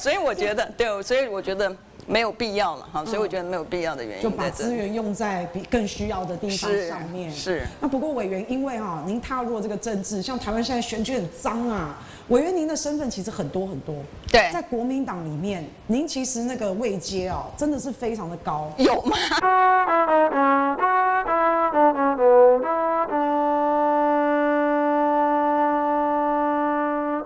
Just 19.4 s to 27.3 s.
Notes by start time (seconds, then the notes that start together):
19.41 F#4
19.87 E4
20.08 D#4
20.31 C#4
20.79 F#4
21.27 E4
21.72 D4
21.94 C#4
22.17 B3
22.62 E4
23.09 D4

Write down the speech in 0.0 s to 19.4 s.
所以我觉得，对，所以我觉得。没有必要了哈，所以我觉得没有必要的原因，就把资源用在比更需要的地方上面。是。是那不过委员，因为哈，您踏入了这个政治，像台湾现在选举很脏啊。委员，您的身份其实很多很多。对。在国民党里面，您其实那个位阶哦，真的是非常的高。有吗？